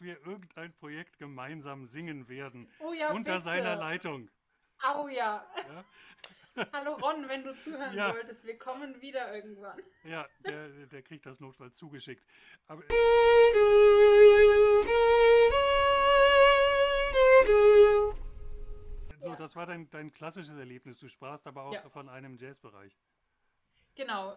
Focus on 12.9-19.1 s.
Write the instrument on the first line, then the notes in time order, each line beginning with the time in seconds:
violin
12.90 A#4
13.53 G#4
14.86 A#4
15.50 C#5
17.12 C5
17.46 G#4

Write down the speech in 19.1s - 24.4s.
so, ja. das war dein, dein klassisches Erlebnis. Du sprachst aber auch von einem Jazzbereich. Genau,